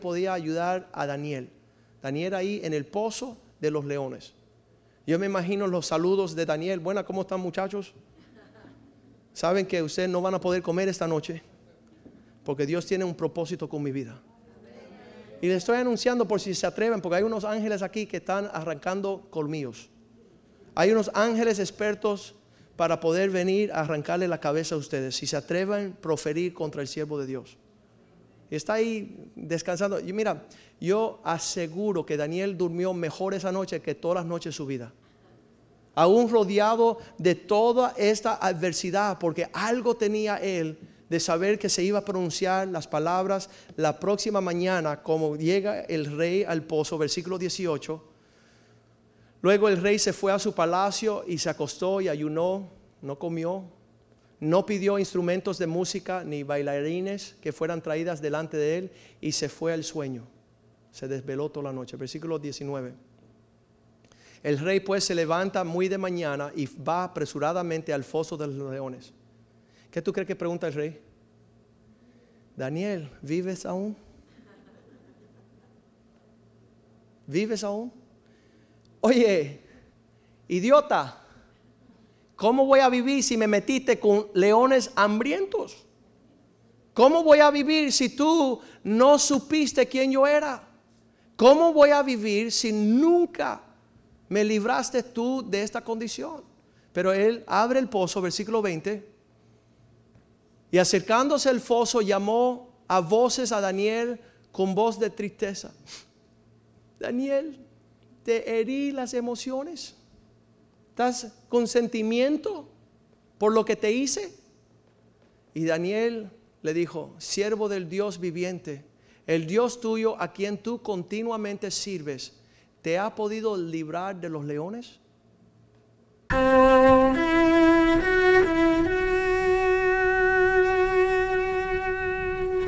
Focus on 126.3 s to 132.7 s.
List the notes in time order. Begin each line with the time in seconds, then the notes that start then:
126.31 C4
127.15 E4
128.00 F#4
128.43 E4
128.85 F#4